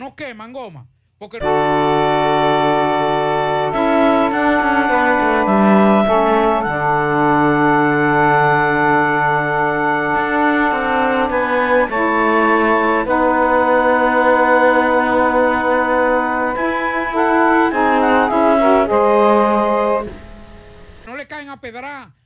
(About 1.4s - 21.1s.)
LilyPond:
<<
  \new Staff \with { instrumentName = "clarinet" } { \time 4/4 \tempo 4 = 103 d''1 | e''4 fis''2 e''4~ | e''4 fis''2.~ | fis''1~ |
fis''4 gis''4 a''2 | fis''1~ | fis''2 gis''4 fis''4 | gis''8 fis''8 e''4 dis''2 | }
  \new Staff \with { instrumentName = "saxophone" } { \time 4/4 a'1~ | a'2 b'2 | a'1~ | a'1~ |
a'4 b'4 cis''2 | b'1~ | b'2. a'4 | gis'4. ais'8 c''2 | }
  \new Staff \with { instrumentName = "saxophone" } { \time 4/4 fis'1 | e'4 d'2. | cis'4 d'2.~ | d'1~ |
d'2 e'2 | dis'1~ | dis'2 e'2 | dis'4 e'8 fis'8 gis'2 | }
  \new Staff \with { instrumentName = "cello" } { \time 4/4 d1 | cis'4 d'8 cis'8 b8 a8 g4 | a4 d2.~ | d2. d'4 |
c'4 b4 a2 | b1~ | b2 e'2 | c'4 cis'4 gis2 | }
>>